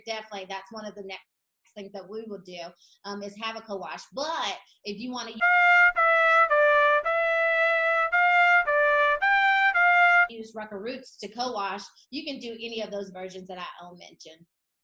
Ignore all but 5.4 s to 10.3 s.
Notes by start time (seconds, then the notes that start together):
5.40 F5
5.95 E5
6.49 D5
7.04 E5
8.11 F5
8.66 D5
9.20 G5
9.74 F5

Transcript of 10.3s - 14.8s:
use rucker roots to co-wash you can do any of those versions that i all mentioned